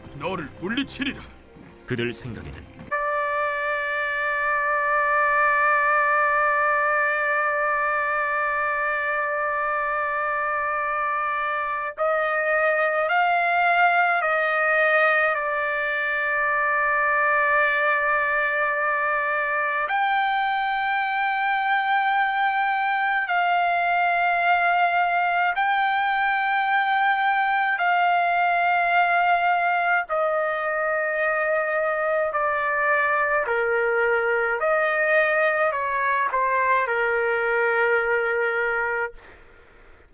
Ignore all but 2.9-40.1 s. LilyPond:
\new Staff \with { instrumentName = "trumpet" } { \time 4/4 \tempo 4 = 53 d''1~ | d''1 | dis''4 f''4 dis''4 d''4~ | d''2. g''4~ |
g''2 f''2 | g''2 f''2 | dis''2 d''4 ais'4 | dis''4 cis''8 c''8 ais'2 | }